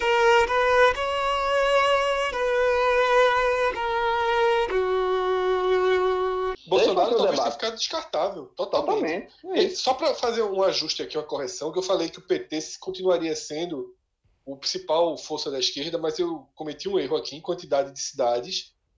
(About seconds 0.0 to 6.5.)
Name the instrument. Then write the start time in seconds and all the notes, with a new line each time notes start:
violin
0.00 A#4
0.47 B4
0.95 C#5
2.32 B4
3.75 A#4
4.70 F#4